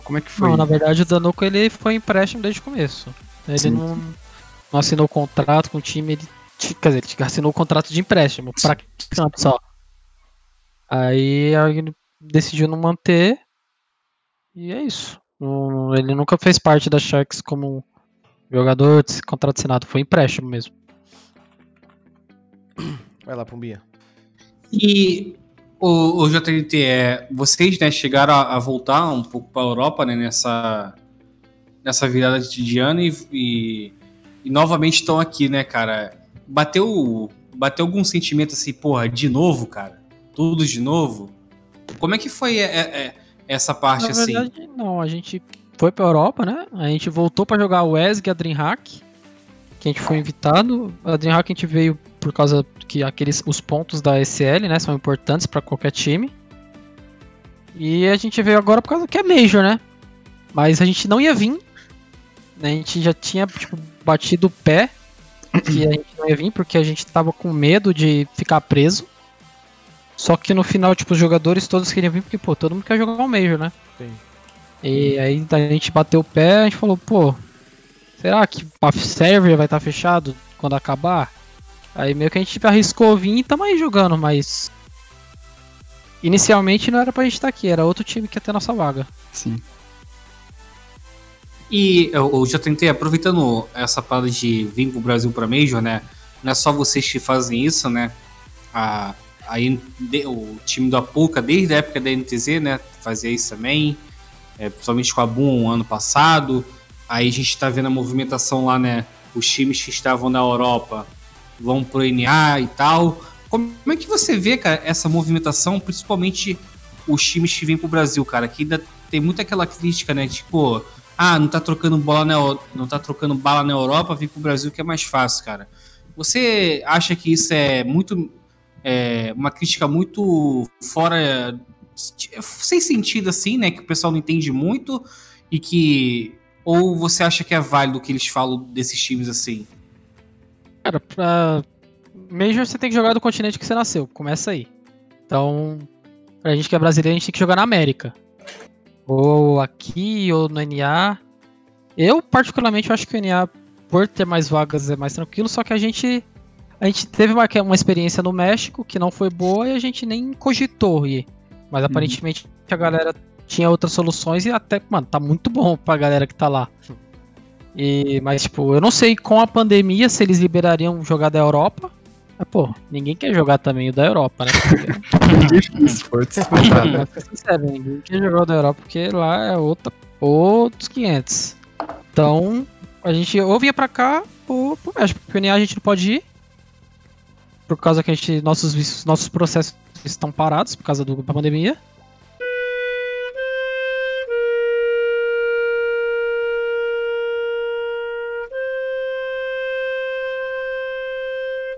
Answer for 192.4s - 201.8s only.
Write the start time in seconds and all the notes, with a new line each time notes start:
192.40 B4
193.34 C5
194.27 A#4
198.50 C5